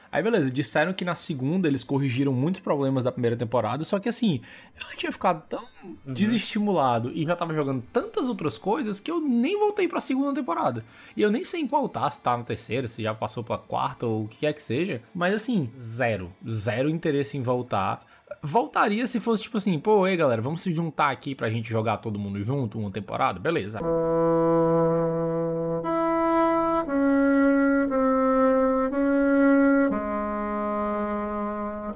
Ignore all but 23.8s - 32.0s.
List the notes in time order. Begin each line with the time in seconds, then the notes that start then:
23.80 E3
25.82 E4
26.86 C#4
27.89 C4
28.90 C#4
29.90 G#3